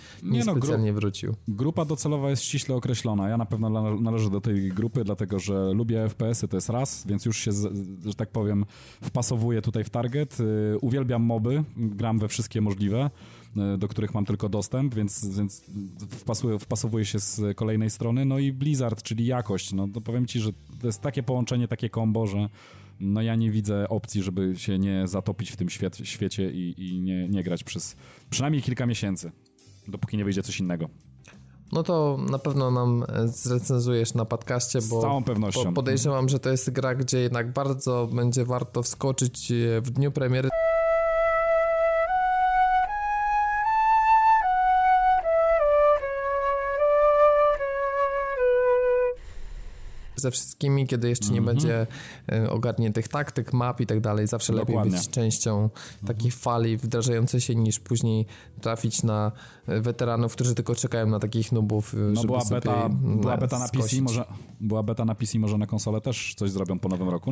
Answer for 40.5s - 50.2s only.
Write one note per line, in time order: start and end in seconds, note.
40.50 42.06 E5
42.06 42.85 F#5
42.86 43.64 G#5
43.64 44.42 A5
44.42 45.20 F#5
45.23 45.59 E5
45.59 45.98 D5
46.00 46.78 C#5
46.78 47.57 D5
47.58 48.36 C#5
48.36 49.15 B4